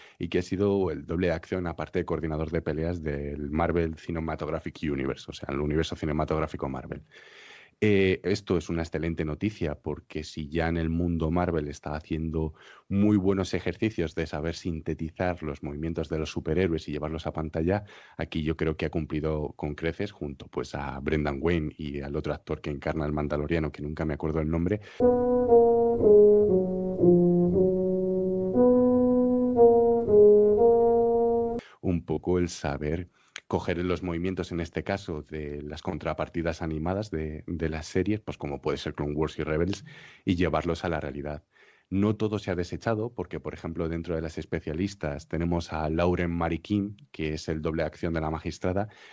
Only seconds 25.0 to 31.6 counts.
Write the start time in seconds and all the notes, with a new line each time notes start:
25.00 B3
25.48 A#3
26.02 G#3
26.48 F#3
27.01 F3
27.53 F#3
28.54 B3
29.56 A#3
30.07 G#3
30.57 A#3